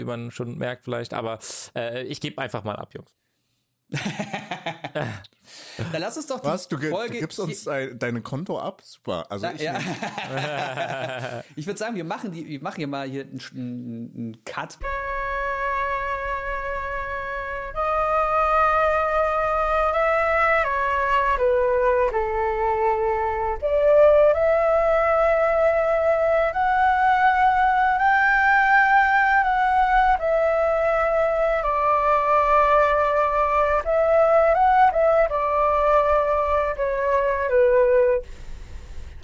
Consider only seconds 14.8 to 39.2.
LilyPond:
\new Staff \with { instrumentName = "flute" } { \time 4/4 \tempo 4 = 82 cis''1 | dis''2. e''4 | cis''4 b'4 a'2 | d''4 e''2. |
fis''2 g''2 | fis''4 e''2 d''4~ | d''2 e''4 fis''8 e''8 | d''2 cis''4 b'4 | }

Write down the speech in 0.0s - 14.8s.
man schon merkt vielleicht. Aber äh, ich gebe einfach mal ab, Jungs. Dann lass uns doch die Was? Du, Folge du gibst uns dein Konto ab? Super. Also ich, ja. ich würde sagen, wir machen die, wir machen hier mal hier einen, einen Cut